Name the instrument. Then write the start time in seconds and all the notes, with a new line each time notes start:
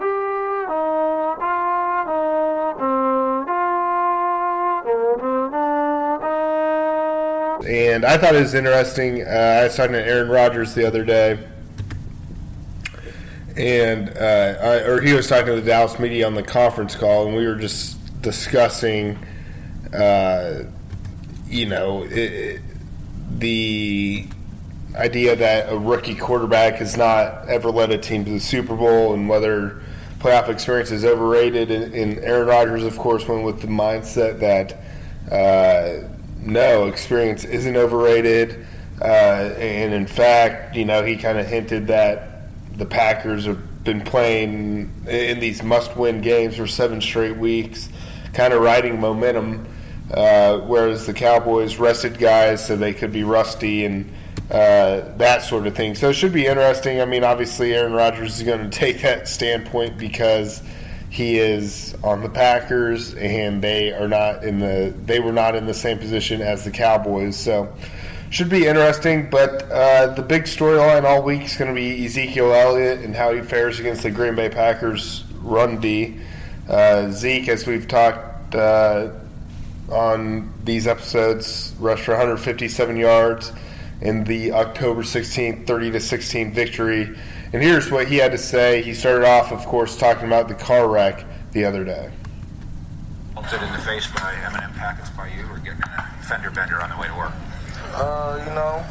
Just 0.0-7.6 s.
trombone
0.00 G4
0.68 D#4
1.40 F4
2.06 D#4
2.78 C4
3.46 F4
4.83 A#3
5.18 C4
5.50 D4
6.22 D#4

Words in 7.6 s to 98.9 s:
And I thought it was interesting. Uh, I was talking to Aaron Rodgers the other day. And uh, I, or he was talking to the Dallas media on the conference call, and we were just discussing, uh, you know, it, the idea that a rookie quarterback has not ever led a team to the Super Bowl and whether playoff experience is overrated. And, and Aaron Rodgers, of course, went with the mindset that uh, no, experience isn't overrated. Uh, and in fact, you know, he kind of hinted that the Packers have been playing in these must win games for seven straight weeks, kind of riding momentum. Uh, whereas the Cowboys rested guys so they could be rusty and uh, that sort of thing. So it should be interesting. I mean, obviously, Aaron Rodgers is going to take that standpoint because he is on the Packers and they are not in the they were not in the same position as the Cowboys. So should be interesting. But uh, the big storyline all week is going to be Ezekiel Elliott and how he fares against the Green Bay Packers run D. Uh, Zeke, as we've talked uh, on these episodes, rushed for 157 yards in the October 16th 30 to 16 victory. And here's what he had to say. He started off, of course, talking about the car wreck the other day. Bolted in the face by M&M packets by you, or getting a fender bender on the way to work? Uh, you know,